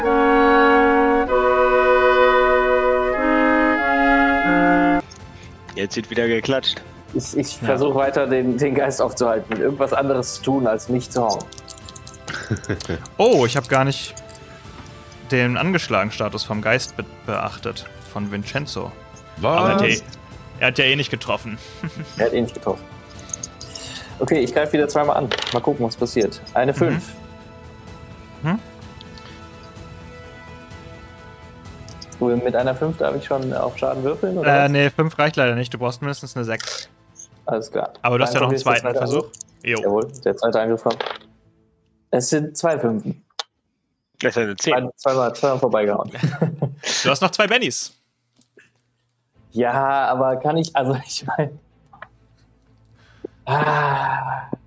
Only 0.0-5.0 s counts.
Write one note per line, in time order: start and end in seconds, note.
0.00 1.25 A#3
0.00 1.28 C#4
0.00 1.26 C#5
0.00 1.27 F#5
1.26 3.15 B3
1.26 3.15 F#4
1.26 3.12 B4
1.26 3.76 D#5
3.12 3.77 C4
3.12 3.79 D#4
3.12 4.99 G#4
3.76 4.40 C#4
3.76 4.41 C#4
3.76 5.00 F5
4.41 5.00 F3
4.41 5.00 D4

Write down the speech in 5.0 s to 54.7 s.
Jetzt wird wieder geklatscht. ich, ich versuche weiter den, den Geist aufzuhalten, irgendwas anderes zu tun, als mich zu hauen. Oh, ich habe gar nicht den angeschlagen Status vom Geist be beachtet. Von Vincenzo. Aber er hat, ja, Was? eh- er hat ja eh nicht getroffen. Er hat eh nicht getroffen. Okay, ich greife wieder zweimal an. Mal gucken, was passiert. Eine 5. Mhm. Cool, mit einer 5 darf ich schon auf Schaden würfeln? Oder Äh, nee, 5 reicht leider nicht. Du brauchst mindestens eine 6. Alles klar. Aber du hast ja noch einen zweiten Versuch. Jo. Jawohl, der zweite Angriff kommt. Es sind zwei Fünfen. Das ist eine 10. Zwei, zweimal, zweimal vorbeigehauen. Du hast noch zwei Bennys. ja, aber kann ich, also ich meine. Ah,